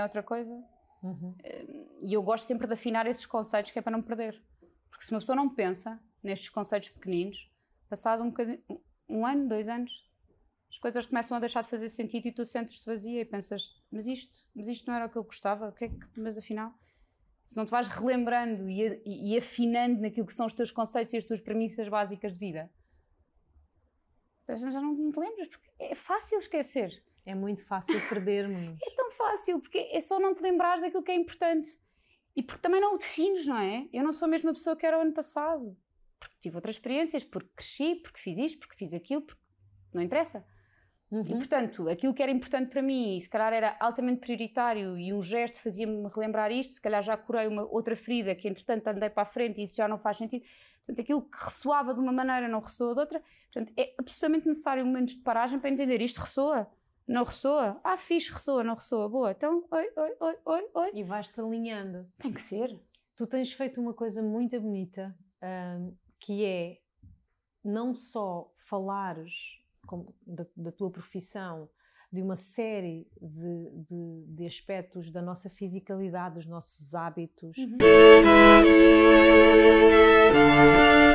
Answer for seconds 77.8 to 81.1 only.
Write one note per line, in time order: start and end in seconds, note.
77.80 78.23 A3
77.80 80.32 E4
77.80 78.22 A4
77.80 78.23 C#5
78.23 78.62 G#3
78.23 78.62 B4
78.23 78.63 E5
78.62 80.30 A3
78.62 81.14 A4
78.62 79.89 C#5
79.90 80.32 E5
80.32 80.74 D3
80.32 81.15 D4
80.32 81.15 F5
80.76 81.15 D4